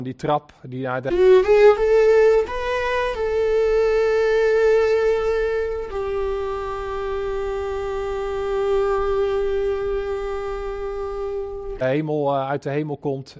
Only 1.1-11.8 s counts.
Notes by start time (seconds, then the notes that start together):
1.10 F#4
1.43 G#4
1.76 A4
2.47 B4
3.14 A4
5.90 G4